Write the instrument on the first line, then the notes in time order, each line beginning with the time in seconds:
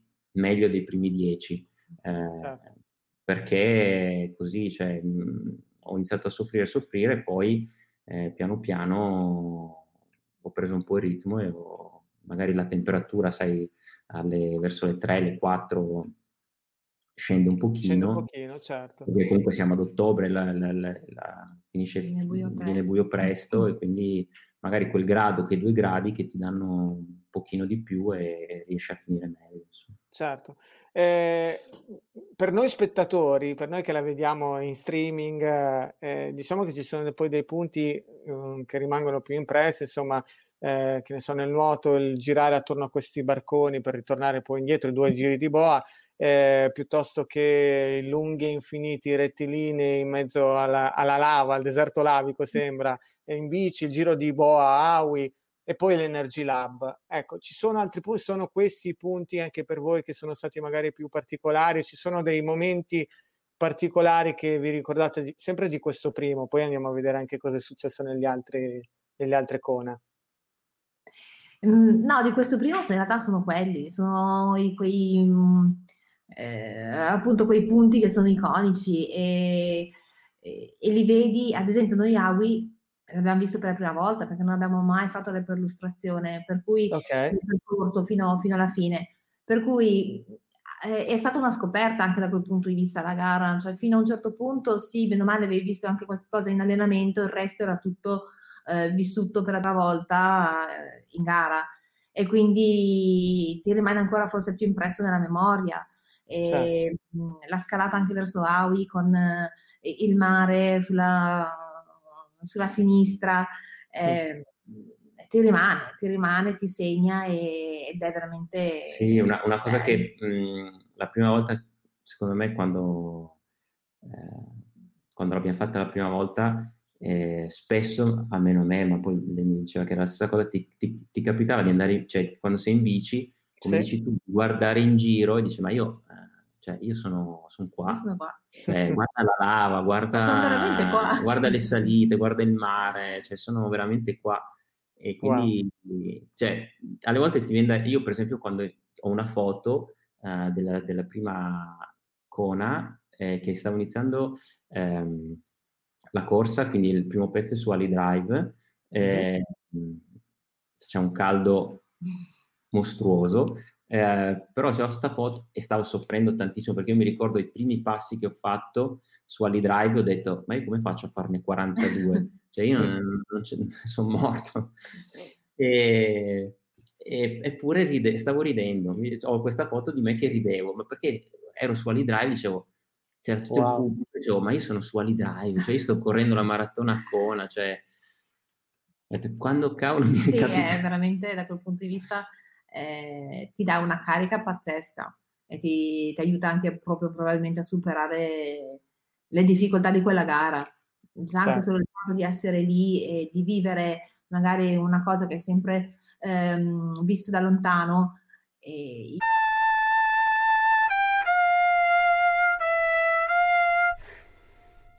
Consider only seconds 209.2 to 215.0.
trumpet
209.20 A5
210.90 G5
211.25 F5
212.59 E5
213.28 F5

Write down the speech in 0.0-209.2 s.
meglio dei primi 10, eh, certo. perché così cioè, mh, ho iniziato a soffrire e soffrire e poi eh, piano piano ho preso un po' il ritmo e ho, magari la temperatura, sai, alle, verso le 3, le 4 scende un pochino. Scende un pochino, certo. Perché comunque siamo ad ottobre, la, la, la, finisce, viene buio, viene buio presto e quindi magari quel grado, quei due gradi che ti danno un pochino di più e riesci a finire meglio. Insomma. Certo. Eh, per noi spettatori, per noi che la vediamo in streaming, eh, diciamo che ci sono poi dei punti um, che rimangono più impressi, insomma, eh, che ne so, nel nuoto il girare attorno a questi barconi per ritornare poi indietro, i due giri di boa, eh, piuttosto che i lunghi e infiniti rettilinei in mezzo alla, alla, lava, al deserto lavico sembra, e in bici, il giro di boa a Aui, e poi l'Energy Lab. Ecco, ci sono altri punti, sono questi punti anche per voi che sono stati magari più particolari, ci sono dei momenti particolari che vi ricordate di, sempre di questo primo, poi andiamo a vedere anche cosa è successo negli altri, nelle altre Kona. Mm, no, di questo primo in realtà sono quelli, sono i, quei, mm, eh, appunto quei punti che sono iconici e, e, e, li vedi, ad esempio noi Awi l'abbiamo visto per la prima volta perché non abbiamo mai fatto la perlustrazione, per cui okay. il percorso fino, fino, alla fine. Per cui è, è, stata una scoperta anche da quel punto di vista la gara, cioè fino a un certo punto sì, bene o male avevi visto anche qualcosa in allenamento, il resto era tutto eh, vissuto per la prima volta eh, in gara e quindi ti rimane ancora forse più impresso nella memoria. E, certo. La scalata anche verso Aui con eh, il mare sulla sulla sinistra. Eh, ti rimane, ti rimane, ti segna e, ed è veramente... Sì, una, una cosa che mh, la prima volta, secondo me, quando, eh, quando l'abbiamo fatta la prima volta, eh, spesso, almeno a me, ma poi lei mi diceva che era la stessa cosa, ti, ti, ti capitava di andare, cioè quando sei in bici, come sì. dici tu, guardare in giro e dici ma io, eh, cioè, io sono, sono qua, sono qua. Eh, guarda la lava, guarda, guarda, le salite, guarda il mare, cioè sono veramente qua. E quindi, wow. cioè, alle volte ti viene da, io per esempio quando ho una foto uh, della, della, prima Kona eh, che stavo iniziando ehm, la corsa, quindi il primo pezzo è su Ali Drive, eh, mm-hmm. c'è un caldo mostruoso, eh, però c'è questa foto e stavo soffrendo tantissimo perché io mi ricordo i primi passi che ho fatto su Ali Drive ho detto ma io come faccio a farne 42? cioè io non, non sono morto. E, e, eppure ride, stavo ridendo, ho questa foto di me che ridevo, ma perché ero su Ali Drive dicevo, c'era tutto wow. il pubblico, dicevo ma io sono su Ali Drive, cioè io sto correndo la maratona a Cona, cioè quando cavolo mi sì, è veramente da quel punto di vista eh, ti dà una carica pazzesca e ti, ti, aiuta anche proprio probabilmente a superare le difficoltà di quella gara. Già anche certo. solo il fatto di essere lì e di vivere magari una cosa che è sempre ehm, visto da lontano, e